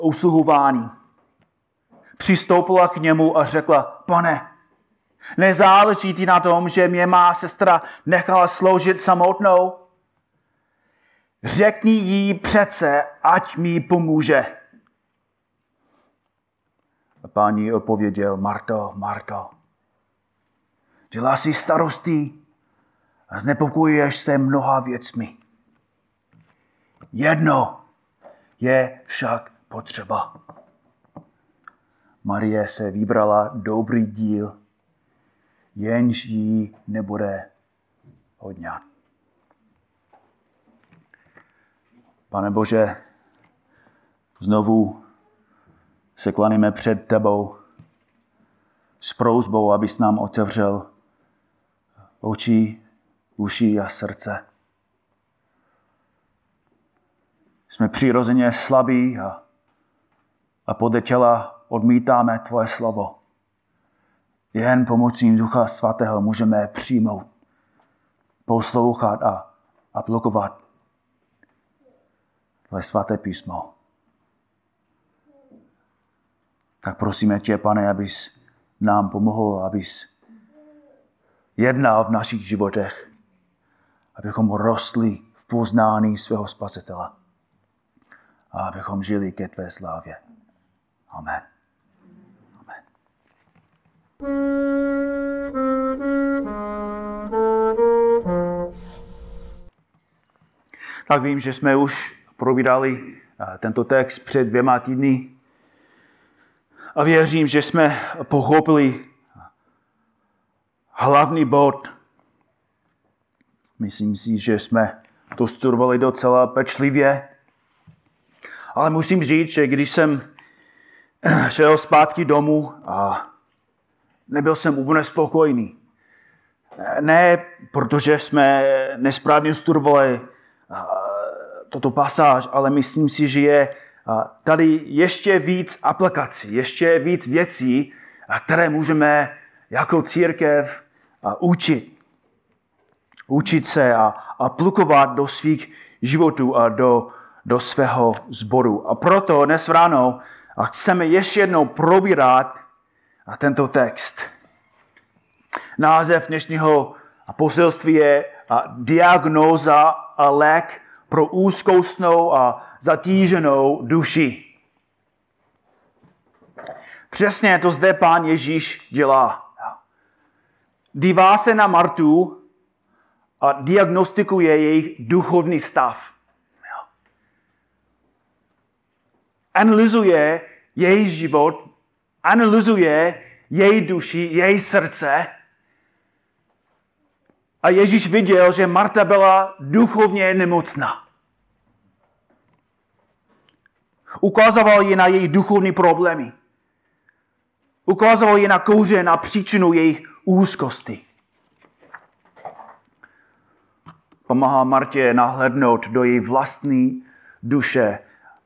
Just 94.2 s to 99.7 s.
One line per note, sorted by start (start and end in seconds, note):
94.20 95.52 C#4
95.52 95.97 C4
95.98 96.42 C#4
96.43 97.30 G#3
97.30 97.74 A3
97.75 98.19 A#3
98.24 98.68 F3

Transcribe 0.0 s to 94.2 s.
usluhování. Přistoupila k němu a řekla, pane, nezáleží ti na tom, že mě má sestra nechala sloužit samotnou? Řekni jí přece, ať mi pomůže. A pán jí odpověděl, Marto, Marto, dělá si starostí a znepokojuješ se mnoha věcmi. Jedno je však potřeba. Marie se vybrala dobrý díl, jenž jí nebude odňat. Pane Bože, znovu se klaníme před tebou s prouzbou, abys nám otevřel oči, uši a srdce. Jsme přirozeně slabí a, a podle těla odmítáme tvoje slovo. Jen pomocí Ducha Svatého můžeme přijmout, poslouchat a aplikovat tvoje svaté písmo. Tak prosíme tě, pane, abys nám pomohl, abys jednal v našich životech, abychom rostli v poznání svého spasitele a abychom žili ke tvé slávě. Amen. Amen.